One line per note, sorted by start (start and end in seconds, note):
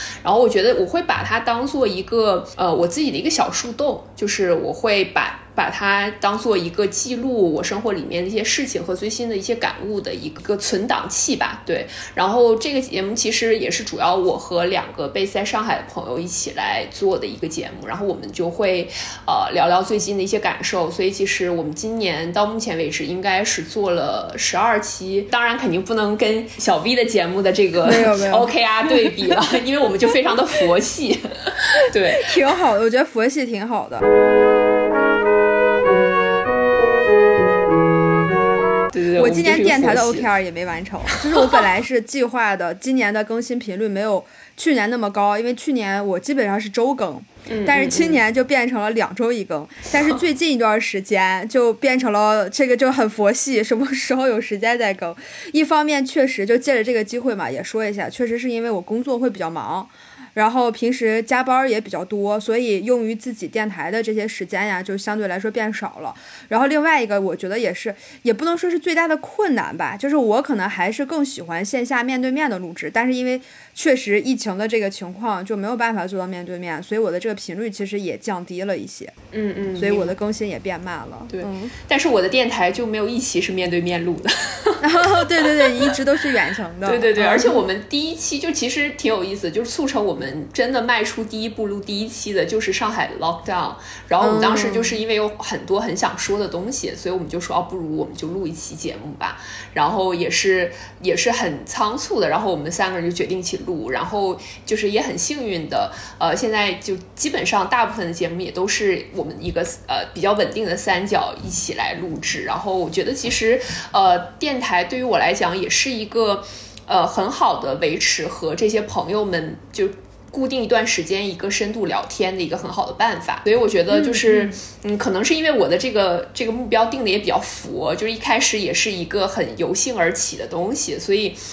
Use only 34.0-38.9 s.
34.00 35.83 G#3
34.00 34.90 B3
34.00 35.21 D#4
34.00 34.93 G#4
34.91 35.21 C#4
34.91 35.24 A#4
35.21 35.82 D#4
35.21 35.53 G#4
35.21 35.84 B4
35.57 36.14 B4
35.84 36.45 F#3
35.84 37.05 F#4
35.84 36.44 C#5
36.14 36.44 A#4
36.44 36.75 B3
36.44 38.30 B4
36.44 37.67 D#5
36.78 37.06 A#3
37.05 37.36 G#3
37.05 38.28 G#4
37.37 37.67 F#3
37.67 38.28 E3
37.67 38.90 C#5
38.28 38.89 F#3
38.28 38.58 F#4
38.28 38.90 A#4
38.60 38.90 E4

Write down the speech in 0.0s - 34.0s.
然后我觉得我会把它当做一个呃我自己的一个小树洞，就是我会把。把它当做一个记录我生活里面的一些事情和最新的一些感悟的一个存档器吧。对，然后这个节目其实也是主要我和两个 base 在上海的朋友一起来做的一个节目，然后我们就会 呃聊聊最近的一些感受。所以其实我们今年到目前为止应该是做了十二期，当然肯定不能跟小 V 的节目的这个 OKR 对比了，因为我们就非常的佛系。对，挺好的，我觉得佛系挺好的。